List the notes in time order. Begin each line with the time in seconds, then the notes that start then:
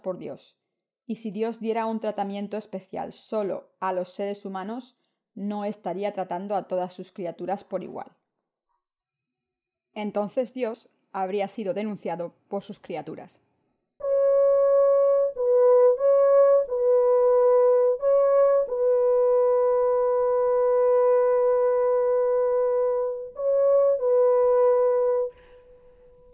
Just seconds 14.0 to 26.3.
14.00 C#5
15.35 B4
15.97 C#5
16.68 B4
17.99 C#5
18.68 B4
23.35 C#5
23.99 B4